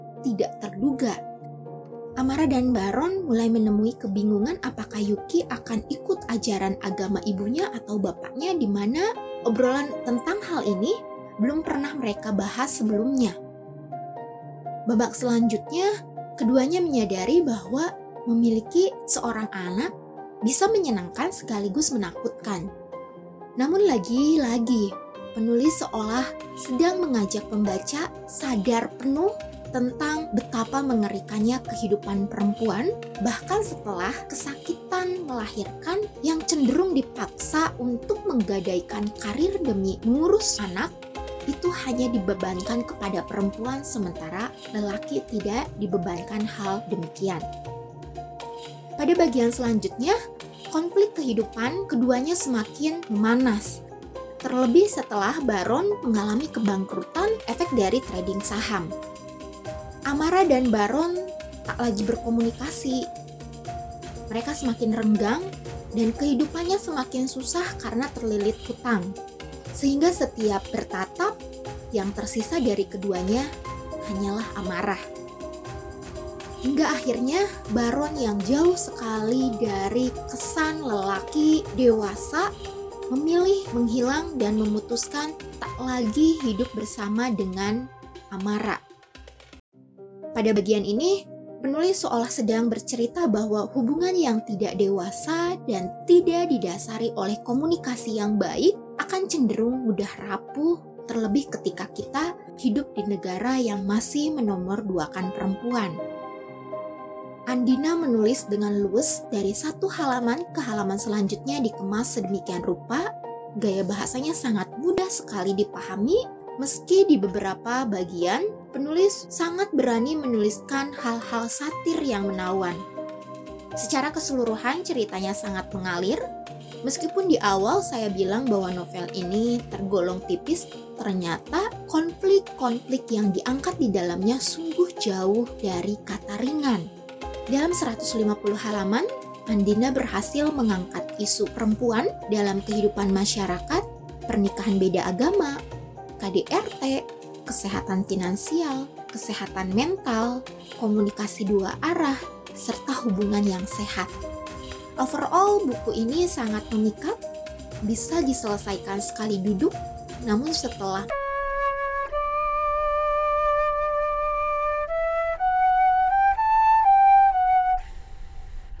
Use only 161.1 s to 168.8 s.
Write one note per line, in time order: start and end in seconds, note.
161.10 162.08 C#5
162.11 164.87 D5
164.87 165.36 E5
165.37 166.10 F#5
166.10 166.34 G5
166.36 166.84 A5
166.84 167.31 G5
167.31 167.80 F#5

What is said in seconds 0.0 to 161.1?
tidak terduga. Amara dan Baron mulai menemui kebingungan apakah Yuki akan ikut ajaran agama ibunya atau bapaknya di mana obrolan tentang hal ini belum pernah mereka bahas sebelumnya. Babak selanjutnya, keduanya menyadari bahwa memiliki seorang anak bisa menyenangkan sekaligus menakutkan. Namun lagi-lagi, penulis seolah sedang mengajak pembaca sadar penuh tentang betapa mengerikannya kehidupan perempuan, bahkan setelah kesakitan melahirkan yang cenderung dipaksa untuk menggadaikan karir demi mengurus anak itu hanya dibebankan kepada perempuan sementara lelaki tidak dibebankan hal demikian. Pada bagian selanjutnya, konflik kehidupan keduanya semakin memanas. Terlebih setelah Baron mengalami kebangkrutan efek dari trading saham. Amara dan Baron tak lagi berkomunikasi. Mereka semakin renggang dan kehidupannya semakin susah karena terlilit hutang sehingga setiap bertatap yang tersisa dari keduanya hanyalah amarah. Hingga akhirnya Baron yang jauh sekali dari kesan lelaki dewasa memilih menghilang dan memutuskan tak lagi hidup bersama dengan Amara. Pada bagian ini, penulis seolah sedang bercerita bahwa hubungan yang tidak dewasa dan tidak didasari oleh komunikasi yang baik akan cenderung mudah rapuh, terlebih ketika kita hidup di negara yang masih menomorduakan perempuan. Andina menulis dengan luwes dari satu halaman ke halaman selanjutnya dikemas sedemikian rupa, gaya bahasanya sangat mudah sekali dipahami Meski di beberapa bagian, penulis sangat berani menuliskan hal-hal satir yang menawan. Secara keseluruhan ceritanya sangat mengalir, meskipun di awal saya bilang bahwa novel ini tergolong tipis, ternyata konflik-konflik yang diangkat di dalamnya sungguh jauh dari kata ringan. Dalam 150 halaman, Andina berhasil mengangkat isu perempuan dalam kehidupan masyarakat, pernikahan beda agama, KDRT, kesehatan finansial, kesehatan mental, komunikasi dua arah, serta hubungan yang sehat. Overall, buku ini sangat memikat, bisa diselesaikan sekali duduk, namun setelah